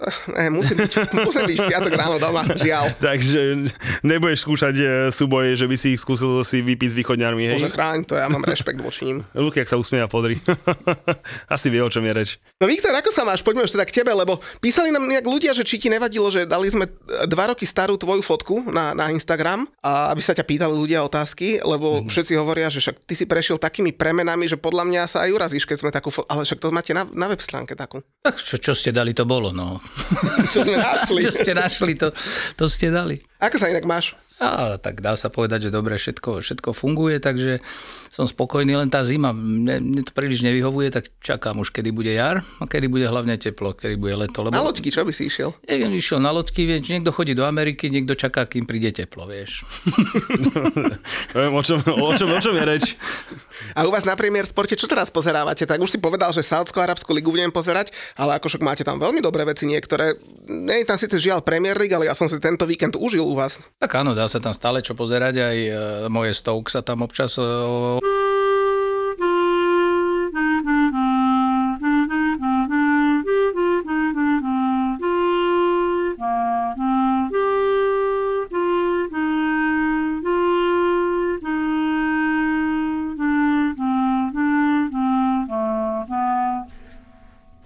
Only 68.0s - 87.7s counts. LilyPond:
\new Staff \with { instrumentName = "clarinet" } { \time 4/4 \tempo 4 = 103 g'2 f'2 | dis'8 d'8 c'4. d'8 dis'8 c'8 | d'4 g'8 f'8 dis'8 d'8 c'4 | f'2 ais4 c'4 |
g'2 f'4 dis'4~ | dis'4 f'2 dis'4~ | dis'2 d'4 c'4 | d'4 c'4 a4 b4 | }